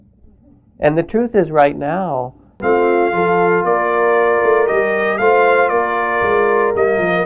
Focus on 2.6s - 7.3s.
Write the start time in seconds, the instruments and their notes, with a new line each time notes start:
2.60 tuba A3, trombone C4, horn F4, trumpet F5
3.12 tuba F3, trombone F4, horn A4
3.64 tuba A#3, horn A#4, trumpet D5
4.42 tuba A3
4.67 tuba G3, trombone G4, trumpet D#5
5.18 tuba A3, trombone F4, horn C5, trumpet F5
5.68 tuba A#3, horn A#4, trumpet D5
6.21 tuba G#3
6.75 tuba G3, trombone A#3, trumpet D#5
6.97 tuba F3